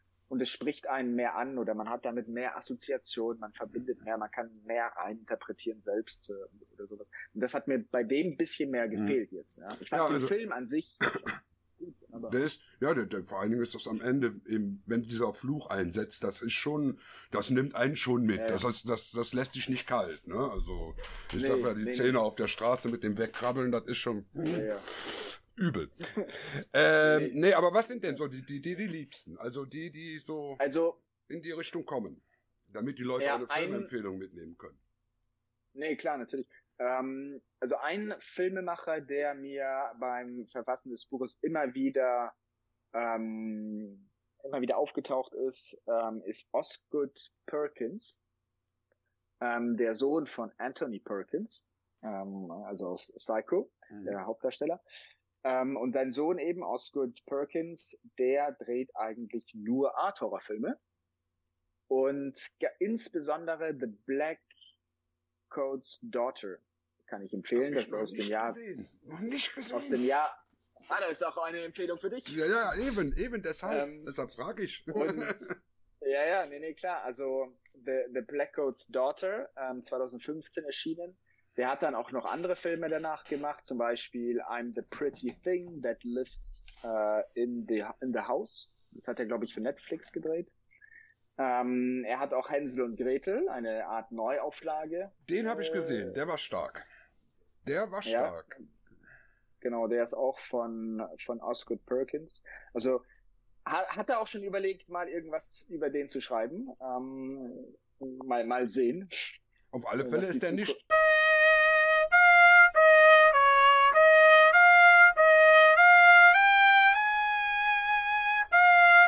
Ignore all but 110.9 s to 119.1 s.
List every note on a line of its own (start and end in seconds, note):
110.90 112.09 D#5
112.11 112.72 F5
112.74 113.32 D#5
113.32 113.93 C#5
113.93 114.52 D#5
114.52 115.13 F5
115.16 115.76 D#5
115.76 116.34 F5
116.34 116.94 G5
116.94 118.45 G#5
118.51 119.07 F5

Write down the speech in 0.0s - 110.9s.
und es spricht einen mehr an oder man hat damit mehr Assoziation, man verbindet mehr, man kann mehr reininterpretieren selbst äh, oder sowas. Und das hat mir bei dem ein bisschen mehr gefehlt jetzt. Ja. Ich fand Ja, den also- Film an sich gut, aber Der ist, ja, der, der, vor allen Dingen ist das am Ende, eben, wenn dieser Fluch einsetzt, das ist schon, das nimmt einen schon mit. Ja. Das, das, das lässt dich nicht kalt, ne? Also, ich Nee, sag ja, die nee, Zähne nee. auf der Straße mit dem Wegkrabbeln, das ist schon ja, ja. Übel. ähm, Nee. nee, aber was sind denn so die, die, die, die Liebsten? Also die, die so Also in die Richtung kommen, damit die Leute Ja, eine ein- Filmempfehlung mitnehmen können. Nee, klar, natürlich. Ähm, also ein Filmemacher, der mir beim Verfassen des Buches immer wieder ähm, immer wieder aufgetaucht ist, ähm, ist Osgood Perkins, ähm, der Sohn von Anthony Perkins, ähm, also aus Psycho, der Hauptdarsteller. Ähm, und sein Sohn eben, Osgood Perkins, der dreht eigentlich nur Art-Horror-Filme. Und insbesondere The Black Coat's Daughter kann ich empfehlen. das ist aus dem Jahr. Gesehen. Noch nicht gesehen. Aus dem Jahr. Ah, das ist auch eine Empfehlung für dich. Ja, ja, eben, eben deshalb. Ähm, deshalb frage ich. Und, ja, ja, nee, nee, klar. Also The, The Black Coat's Daughter, ähm, 2015 erschienen. Der hat dann auch noch andere Filme danach gemacht, zum Beispiel I'm the Pretty Thing That Lives uh, in, the, in the House. Das hat er, glaube ich, für Netflix gedreht. Ähm, er hat auch Hänsel und Gretel, eine Art Neuauflage. Den habe ich äh, gesehen, der war stark. Der war stark. Ja, genau, der ist auch von, von Osgood Perkins. Also hat, hat er auch schon überlegt, mal irgendwas über den zu schreiben. Ähm, mal, mal sehen. Auf alle Fälle ist der nicht,